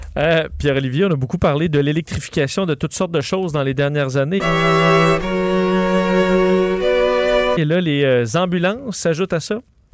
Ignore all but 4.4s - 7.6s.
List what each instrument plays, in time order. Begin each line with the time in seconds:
4.40 cello E3, viola G4, violin C#5 E5
5.19 cello F#3, viola F#4, violin A#4 C#5
6.79 cello B3, violin B4 D5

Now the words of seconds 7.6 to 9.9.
Et là, les euh, ambulances s'ajoutent à ça?